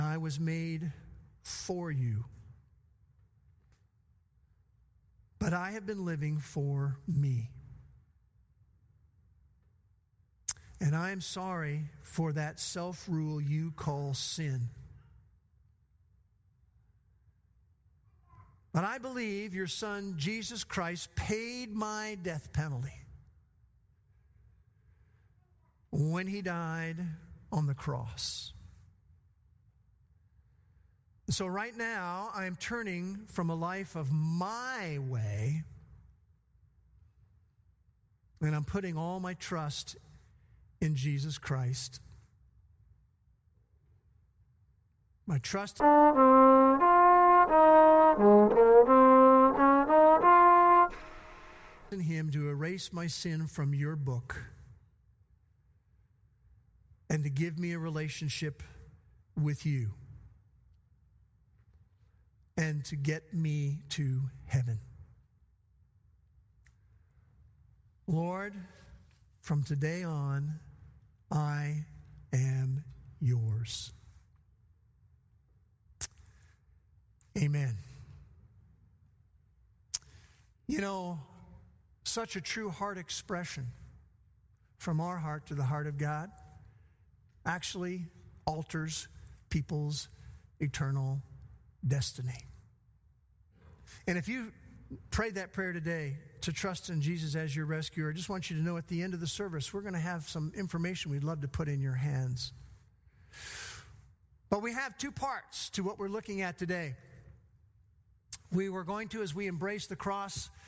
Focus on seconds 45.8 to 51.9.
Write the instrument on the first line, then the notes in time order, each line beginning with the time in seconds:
trombone
45.80 D4
46.14 C4
46.79 F4
47.48 D#4
48.16 G#3
48.51 A#3
48.85 C4
49.57 C#4
49.87 D#4
50.21 F4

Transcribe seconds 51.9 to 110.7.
in Him to erase my sin from your book and to give me a relationship with you and to get me to heaven. Lord, from today on, I am yours. Amen. You know, such a true heart expression from our heart to the heart of God actually alters people's eternal destiny. And if you prayed that prayer today to trust in Jesus as your rescuer, I just want you to know at the end of the service, we're going to have some information we'd love to put in your hands. But we have two parts to what we're looking at today. We were going to, as we embrace the cross,